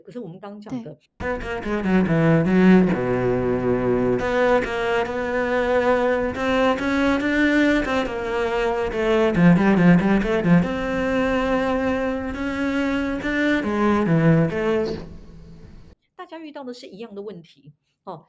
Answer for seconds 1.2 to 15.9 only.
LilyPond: \new Staff \with { instrumentName = "cello" } { \time 4/4 \tempo 4 = 140 b8 ais8 gis8 fis8 e4 fis4 | b,2. b4 | ais4 b2. | c'4 cis'4 d'4. c'8 |
ais2 a4 f8 g8 | f8 g8 a8 f8 c'2~ | c'2 cis'2 | d'4 gis4 e4 a4 | }